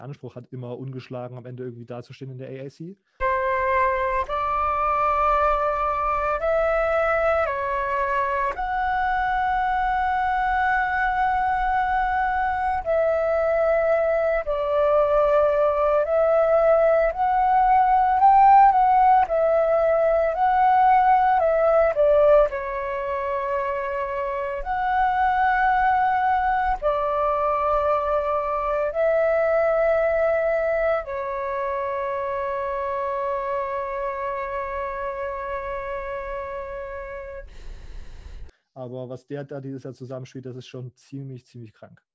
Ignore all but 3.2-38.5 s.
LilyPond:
\new Staff \with { instrumentName = "flute" } { \time 4/4 \tempo 4 = 56 c''4 d''2 e''4 | cis''4 fis''2.~ | fis''4 e''4. d''4. | e''4 fis''4 g''8 fis''8 e''4 |
fis''4 e''8 d''8 cis''2 | fis''2 d''2 | e''2 cis''2~ | cis''1 | }